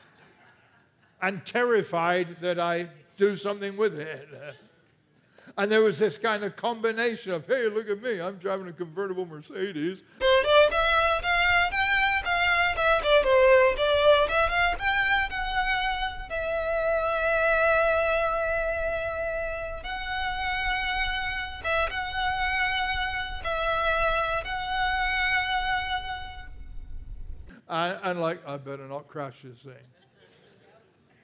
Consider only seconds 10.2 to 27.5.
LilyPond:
\new Staff \with { instrumentName = "violin" } { \time 4/4 \tempo 4 = 118 c''8 d''8 e''4 f''4 g''4 | f''4 e''8 d''8 c''4 d''4 | e''8 f''8 g''4 fis''2 | e''1~ |
e''2. fis''4~ | fis''2~ fis''8 e''8 fis''4~ | fis''2 e''2 | fis''1 | }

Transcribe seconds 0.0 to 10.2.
and terrified that I do something with it. And there was this kind of combination of, hey, look at me, I'm driving a convertible Mercedes,